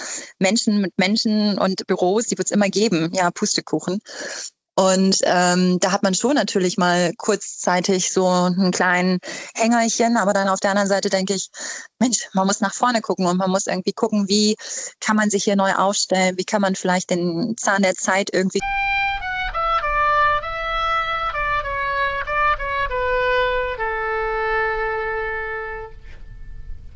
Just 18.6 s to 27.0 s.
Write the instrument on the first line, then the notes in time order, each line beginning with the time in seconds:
oboe
18.60 G5
19.20 F#5
19.53 E5
19.82 D5
20.41 E5
21.33 D5
21.63 C#5
22.25 D5
22.58 C#5
22.89 B4
23.78 A4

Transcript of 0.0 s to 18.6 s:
Menschen mit Menschen und Büros, die wird es immer geben. Ja, Pustekuchen. Und ähm, da hat man schon natürlich mal kurzzeitig so einen kleinen Hängerchen, aber dann auf der anderen Seite denke ich, Mensch, man muss nach vorne gucken und man muss irgendwie gucken, wie kann man sich hier neu aufstellen, wie kann man vielleicht den Zahn der Zeit irgendwie